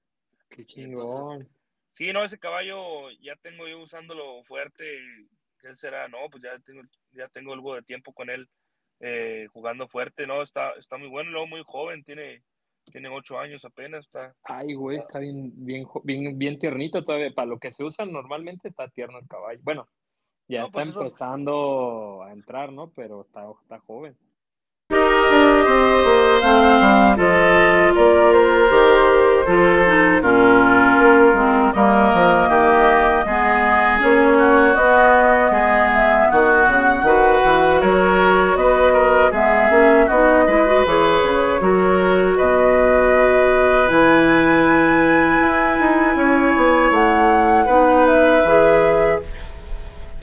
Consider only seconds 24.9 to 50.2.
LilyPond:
<<
  \new Staff \with { instrumentName = "flute" } { \time 4/4 \tempo 4 = 79 dis''2 f''4 dis''4 | d''8 c''2~ c''8 ais'4~ | ais'4 dis''2. | cis''4 dis''4. e''8 fis''4~ |
fis''4 cis''4 dis''4 e''4 | dis''4 cis''2 dis''4~ | dis''4 gis''2.~ | gis''4 fis''4. e''4. | }
  \new Staff \with { instrumentName = "oboe" } { \time 4/4 ais'4 c''2 a'4 | ais'2 a'4 f'4~ | f'4 ais'4 g'4 gis'4~ | gis'8 fis'4. gis'4 fis'4 |
b'4 ais'4 b'8 ais'8 gis'4 | fis'8 b'4. ais'4 b'4~ | b'1 | cis''2 b'2 | }
  \new Staff \with { instrumentName = "clarinet" } { \time 4/4 g'2 c'4 f'4~ | f'4 g'4 f'8 dis'8 cis'4~ | cis'8 c'8 ais2 b4 | cis'4 b2. |
fis'2. b8 cis'8 | dis'8 e'16 fis'16 gis'4 fis'2~ | fis'4 e'2.~ | e'2 dis'4 gis'4 | }
  \new Staff \with { instrumentName = "bassoon" } { \time 4/4 dis'8 d'8 c'8 ais8 a8 g8 f4 | ais4 dis4 f4 ais,4 | ais8 gis8 g8 f8 dis4 gis4 | ais4 b4 gis4 dis8 cis8 |
dis8 e8 fis4 b4 gis8 ais8 | b8 gis8 e8 cis8 fis4 b,4~ | b,4 e2 e'8 dis'8 | cis'8 b8 a4 b4 e4 | }
>>